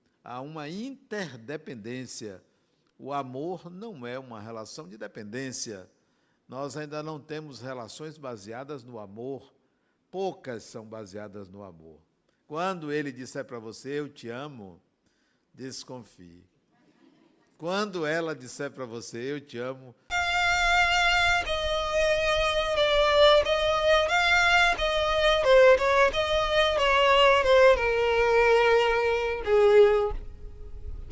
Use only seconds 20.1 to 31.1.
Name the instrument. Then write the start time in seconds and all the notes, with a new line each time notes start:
violin
20.10 F5
21.45 D#5
22.76 D5
23.45 D#5
24.08 F5
24.78 D#5
25.43 C5
25.78 C#5
26.13 D#5
26.78 C#5
27.43 C5
27.75 A#4
29.45 G#4